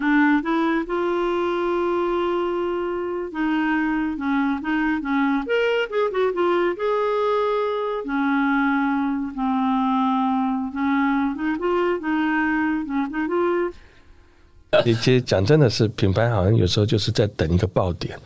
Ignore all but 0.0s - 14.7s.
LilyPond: \new Staff \with { instrumentName = "clarinet" } { \time 4/4 \tempo 4 = 140 d'4 e'4 f'2~ | f'2.~ f'8. dis'16~ | dis'4.~ dis'16 cis'4 dis'4 cis'16~ | cis'8. ais'4 gis'8 fis'8 f'4 gis'16~ |
gis'2~ gis'8. cis'4~ cis'16~ | cis'4.~ cis'16 c'2~ c'16~ | c'4 cis'4. dis'8 f'4 | dis'2 cis'8 dis'8 f'4 | }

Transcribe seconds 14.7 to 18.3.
你其实讲真的是品牌，好像有时候就是在等一个爆点。